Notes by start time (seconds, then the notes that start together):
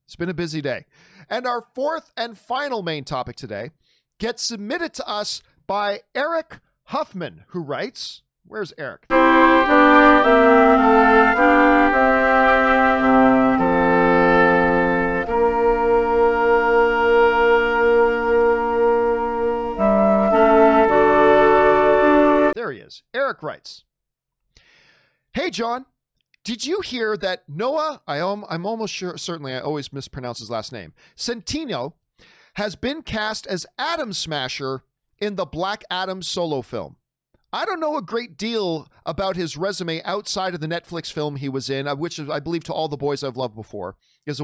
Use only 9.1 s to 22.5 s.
9.10 C4 E4 G4 C5
9.66 B3 D4 D5
10.23 A#3 C4 E5
10.77 A3 A4 F5
11.34 B3 D4 G4
11.91 C4 E5
13.00 C3
13.58 F3 A4 F5
15.26 A#3 D4 A#4
19.76 G3 E5
20.30 A3 C#4 A4
20.86 D3 F#4 D5
22.00 D4